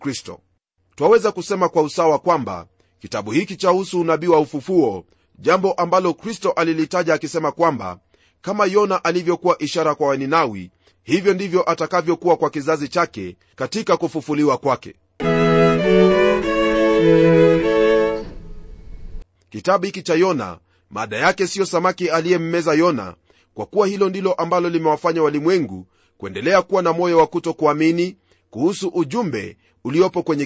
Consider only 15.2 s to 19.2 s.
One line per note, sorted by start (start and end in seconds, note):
15.20 15.81 E3
15.20 15.80 B3
15.20 15.80 G#4
15.20 15.77 E5
15.77 16.11 F#3
15.77 16.11 A4
15.77 16.37 D5
15.83 16.41 F#4
16.11 16.43 G#3
16.11 16.41 B4
16.41 16.98 A3
16.41 18.21 E4
16.41 17.03 C#5
16.41 16.73 C#5
16.73 17.30 A4
16.98 17.58 E3
16.98 17.62 B4
17.30 17.60 G#4
17.61 18.22 A3
17.61 18.21 A4
17.61 18.22 C#5